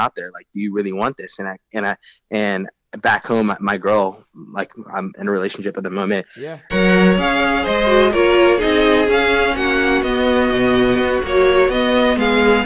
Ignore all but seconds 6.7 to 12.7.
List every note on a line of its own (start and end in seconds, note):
6.70 7.17 F#3
6.70 7.17 A#4
6.70 7.63 C#5
6.70 7.18 F#5
7.17 7.65 C#4
7.17 7.87 G#4
7.17 7.65 F5
7.63 8.14 G#3
7.63 8.11 C5
7.63 8.12 D#5
7.87 8.10 F#4
8.11 8.61 A#3
8.11 8.58 F4
8.11 8.57 A#4
8.11 8.60 C#5
8.57 9.08 C4
8.57 9.06 D#4
8.57 9.53 G#4
8.57 9.07 D#5
9.08 9.55 C#4
9.08 10.04 C#4
9.08 9.55 F5
9.55 10.02 A#3
9.55 12.18 F#4
9.55 10.02 F#5
10.02 10.49 B3
10.02 11.23 B3
10.02 11.21 D#5
10.51 10.98 B2
10.98 11.21 B3
11.22 11.70 F#3
11.22 11.68 A#3
11.22 11.70 C#5
11.68 12.15 B3
11.68 12.65 B3
11.68 12.18 D#5
12.15 12.63 G#3
12.15 12.65 G#4
12.15 12.65 F5